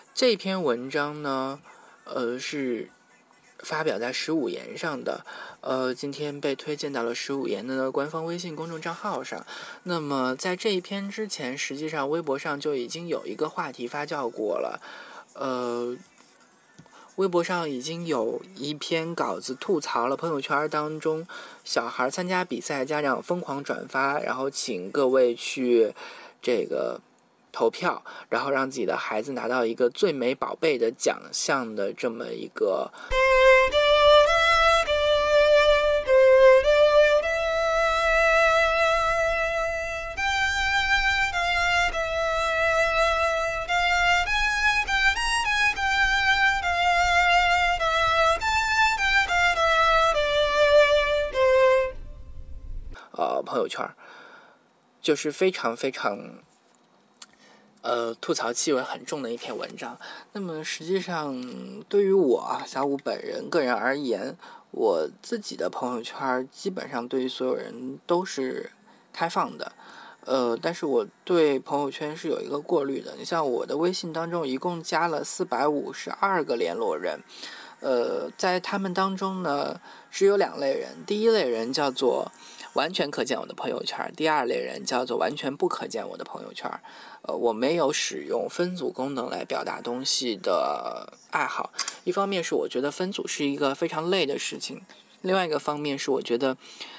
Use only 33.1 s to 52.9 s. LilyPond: \new Staff \with { instrumentName = "violin" } { \time 4/4 \tempo 4 = 102 c''4 d''4 e''4 d''4~ | d''4 c''4 d''4 e''4~ | e''1 | g''2 f''4 e''4~ |
e''2 f''4 gis''4 | g''8 ais''8 gis''8 g''4. f''4~ | f''4 e''4 a''4 g''8 f''8 | e''4 d''2 c''4 | }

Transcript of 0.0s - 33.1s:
这篇文章呢，呃，是发表在十五言上的，呃，今天被推荐到了十五言的官方微信公众账号上。那么在这一篇之前，实际上微博上就已经有一个话题发酵过了，呃。微博上已经有一篇稿子吐槽了朋友圈当中小孩参加比赛，家长疯狂转发，然后请各位去这个投票，然后让自己的孩子拿到一个最美宝贝的奖项的这么一个